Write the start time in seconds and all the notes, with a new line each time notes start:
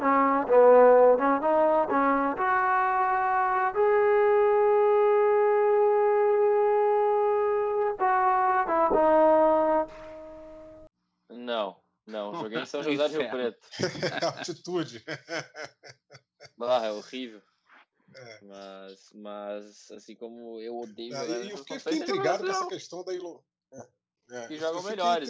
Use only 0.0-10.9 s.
0.00 C#4
0.48 B3
1.18 C#4
1.41 D#4
1.90 C#4
2.37 F#4
3.74 G#4
7.99 F#4
8.67 E4
8.93 D#4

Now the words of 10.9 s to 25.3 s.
Não, não. Joguei em São José do Rio Preto. Altitude. Ah, é horrível. É. Mas, mas, assim como eu odeio ah, jogar. E eu fiquei, fiquei intrigado com essa questão da iluminação. É, que jogam melhores.